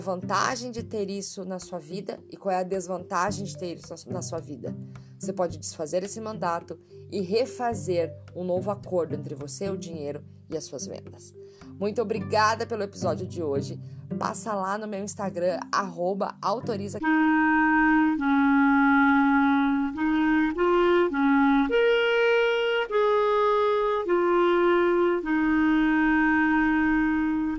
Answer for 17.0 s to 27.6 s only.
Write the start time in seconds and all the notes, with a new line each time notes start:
17.00 D#4
18.17 C#4
19.94 D#4
20.55 F4
21.10 C#4
21.69 A#4
22.89 G#4
24.05 F4
25.22 D#4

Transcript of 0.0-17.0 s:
a vantagem de ter isso na sua vida e qual é a desvantagem de ter isso na sua vida. Você pode desfazer esse mandato e refazer um novo acordo entre você, o dinheiro e as suas vendas. Muito obrigada pelo episódio de hoje. Passa lá no meu Instagram, arroba autoriza